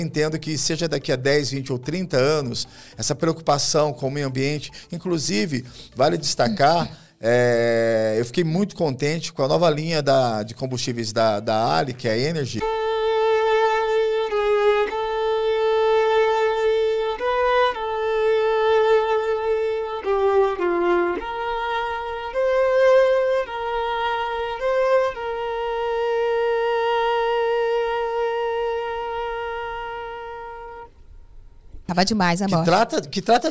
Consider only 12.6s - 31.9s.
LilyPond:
\new Staff \with { instrumentName = "violin" } { \time 4/4 \tempo 4 = 105 a'2. gis'4 | a'1 | b'4 a'2.~ | a'4 g'4 f'4 ais'4~ |
ais'4 c''2 ais'4~ | ais'4 c''4 ais'2~ | ais'1~ | ais'1 | }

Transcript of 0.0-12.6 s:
entendo que seja daqui a 10, 20 ou 30 anos, essa preocupação com o meio ambiente, inclusive, vale destacar. É, eu fiquei muito contente com a nova linha da, de combustíveis da, da Ali, que é a Energy.